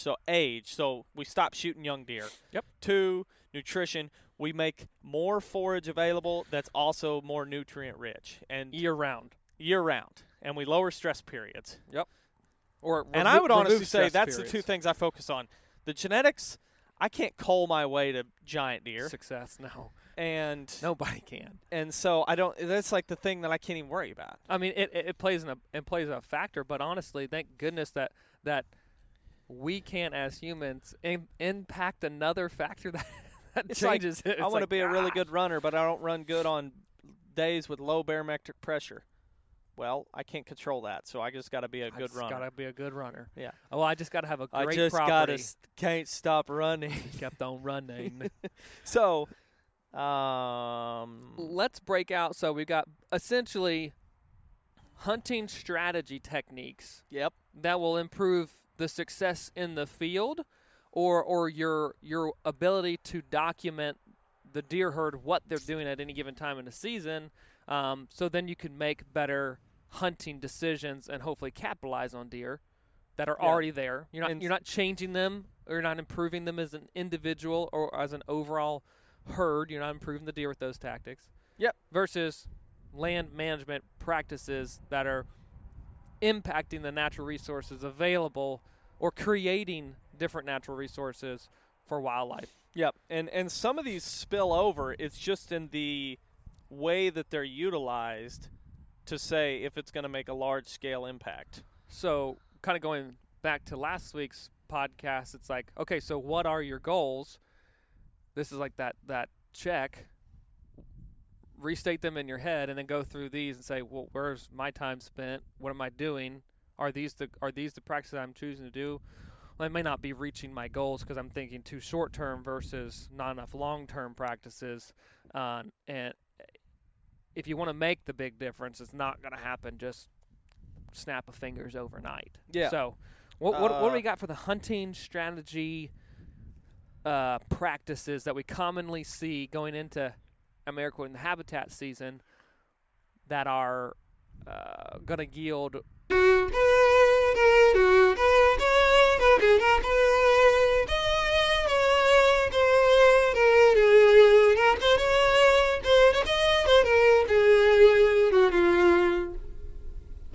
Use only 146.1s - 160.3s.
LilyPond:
\new Staff \with { instrumentName = "violin" } { \time 4/4 \tempo 4 = 145 fis'4 b'2 ais'4 | fis'4 b'4 cis''4. b'8 | gis'8 ais'8 b'2~ b'8 dis''8~ | dis''4. cis''2 c''8~ |
c''4. ais'4 gis'4.~ | gis'8 ais'8 c''8 cis''2 c''8~ | c''16 cis''16 dis''4 c''8 ais'4 gis'4~ | gis'4. fis'8 f'2 | }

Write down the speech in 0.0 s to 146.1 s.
So age, so we stop shooting young deer. Yep. Two, nutrition, we make more forage available that's also more nutrient rich and year round. year round. And we lower stress periods. Yep. Or And I would honestly say that's the two things I focus on. The genetics, I can't cull my way to giant deer, Success, no, and nobody can. and so I don't. That's like the thing that I can't even worry about. I mean, it, it, it plays in a it plays a factor, but honestly, thank goodness that that we can't as humans Im- impact another factor that, that It's like, changes it. I want to like, be a really ah. good runner, but I don't run good on days with low barometric pressure. Well, I can't control that, so I just got to be a I good just runner. Gotta be a good runner. Yeah. Oh, well, I just gotta have a I great just property. gotta st- can't stop running. kept on running. so, um, Let's break out. So we've got essentially hunting strategy techniques yep, that will improve the success in the field or or your your ability to document the deer herd what they're doing at any given time in the season um, so then you can make better hunting decisions and hopefully capitalize on deer that are Yeah. already there you're not And- you're not changing them or you're not improving them as an individual or as an overall herd you're not improving the deer with those tactics Yep. versus land management practices that are impacting the natural resources available or creating different natural resources for wildlife. Yep, and and some of these spill over. It's just in the way that they're utilized to say if it's going to make a large scale impact. So, kind of going back to last week's podcast, it's like, okay, so what are your goals? This is like that that check. Restate them in your head, and then go through these and say, well, where's my time spent? What am I doing? Are these the are these the practices I'm choosing to do? Well, I may not be reaching my goals because I'm thinking too short term versus not enough long term practices. Uh, and if you want to make the big difference, it's not going to happen just snap of fingers overnight. Yeah. So, what what, what do Uh, we got for the hunting strategy uh, practices that we commonly see going into America in the habitat season that are uh, going to yield